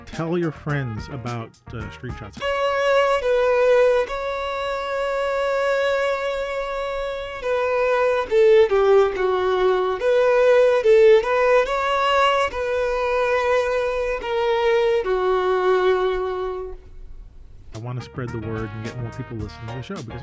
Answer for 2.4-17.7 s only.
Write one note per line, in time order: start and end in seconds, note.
2.40 3.21 C#5
3.21 4.06 B4
4.07 7.42 C#5
7.42 8.26 B4
8.30 8.69 A4
8.69 9.11 G4
9.16 9.99 F#4
9.99 10.83 B4
10.83 11.23 A4
11.23 11.65 B4
11.65 12.50 C#5
12.51 14.20 B4
14.21 15.04 A#4
15.04 16.73 F#4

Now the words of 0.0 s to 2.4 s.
Tell your friends about uh, Street Shots.